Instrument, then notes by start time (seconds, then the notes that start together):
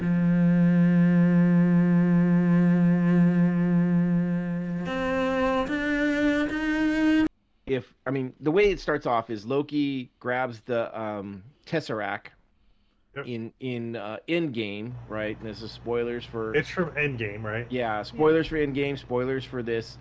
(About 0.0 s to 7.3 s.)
cello
0.00 F3
4.86 C4
5.67 D4
6.49 D#4